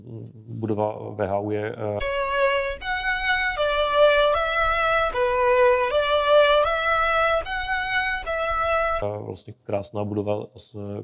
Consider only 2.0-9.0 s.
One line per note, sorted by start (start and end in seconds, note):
2.00 2.77 C#5
2.81 3.56 F#5
3.56 4.34 D5
4.34 5.12 E5
5.13 5.90 B4
5.90 6.64 D5
6.64 7.42 E5
7.45 8.23 F#5
8.26 9.02 E5